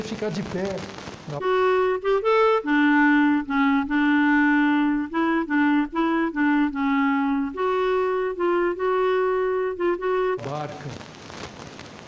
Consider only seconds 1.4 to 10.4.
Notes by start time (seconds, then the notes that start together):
1.40 F#4
2.02 G4
2.21 A4
2.63 D4
3.45 C#4
3.87 D4
5.10 E4
5.45 D4
5.92 E4
6.31 D4
6.70 C#4
7.54 F#4
8.35 F4
8.75 F#4
9.76 F4
9.98 F#4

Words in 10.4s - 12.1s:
barca.